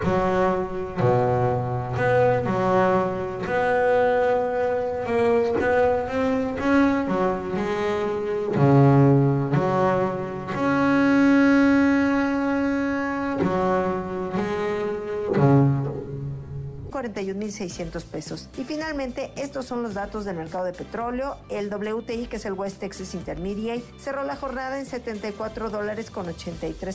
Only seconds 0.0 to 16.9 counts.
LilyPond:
\new Staff \with { instrumentName = "double bass" } { \time 4/4 \tempo 4 = 121 fis2 b,2 | b4 fis2 b4~ | b2~ b16 ais4 b8.~ | b16 c'4 cis'4 fis4 gis8.~ |
gis4~ gis16 cis2 fis8.~ | fis4~ fis16 cis'2~ cis'8.~ | cis'2. fis4~ | fis4 gis2 cis4 | }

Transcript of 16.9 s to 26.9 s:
41.600 pesos. Y finalmente, estos son los datos del mercado de petróleo. El WTI, que es el West Texas Intermediate, cerró la jornada en 74 dólares con 83